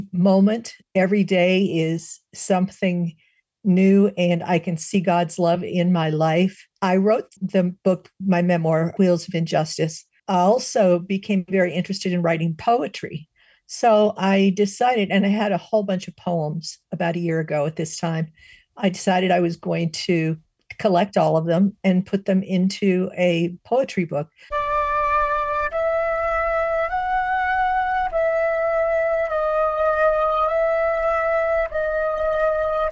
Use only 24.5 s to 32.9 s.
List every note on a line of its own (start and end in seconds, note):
24.50 25.70 D5
25.71 26.89 E5
26.89 28.09 F#5
28.11 29.29 E5
29.29 30.48 D#5
30.48 31.68 E5
31.71 32.91 D#5